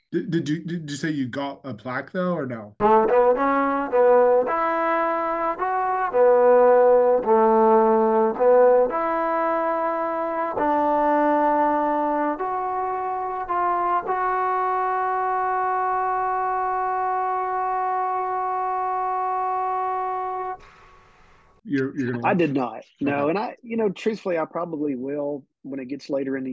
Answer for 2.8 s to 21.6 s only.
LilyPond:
\new Staff \with { instrumentName = "trombone" } { \time 4/4 \tempo 4 = 108 a8 b8 cis'4 b4 e'4~ | e'4 fis'4 b2 | a2 b4 e'4~ | e'2 d'2~ |
d'4~ d'16 fis'2 f'8.~ | f'16 fis'2.~ fis'8.~ | fis'1~ | fis'1 | }